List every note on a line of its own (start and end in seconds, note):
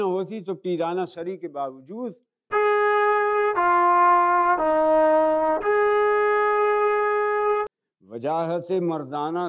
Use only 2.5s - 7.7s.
2.52 3.55 G#4
3.55 4.57 F4
4.57 5.61 D#4
5.62 7.67 G#4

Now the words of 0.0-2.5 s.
होती तो पीराना सरी के बावजूद